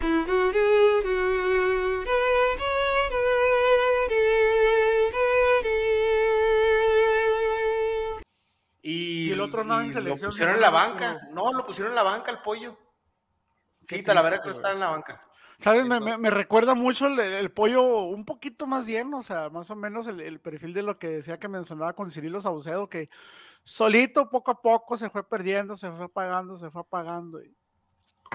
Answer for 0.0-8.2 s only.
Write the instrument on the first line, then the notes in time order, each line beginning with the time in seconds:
violin
0.01 E4
0.27 F#4
0.52 G#4
1.03 F#4
2.05 B4
2.59 C#5
3.10 B4
4.08 A4
5.12 B4
5.62 A4